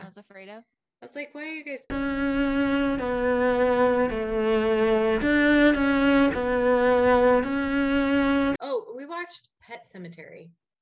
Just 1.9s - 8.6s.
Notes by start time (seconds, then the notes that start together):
1.90 C#4
2.99 B3
4.09 A3
5.21 D4
5.74 C#4
6.33 B3
7.43 C#4